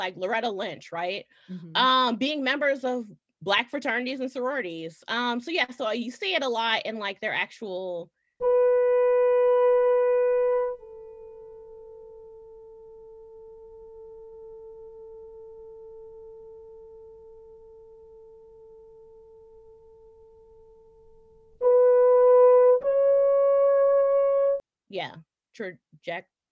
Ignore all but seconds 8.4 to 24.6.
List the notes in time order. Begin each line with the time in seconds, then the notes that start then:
8.40 B4
10.79 A4
21.61 B4
22.81 C#5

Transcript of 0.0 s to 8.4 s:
like Loretta Lynch, right? Mm-hmm. Um, being members of black fraternities and sororities. Um, so yeah, so you see it a lot in like their actual,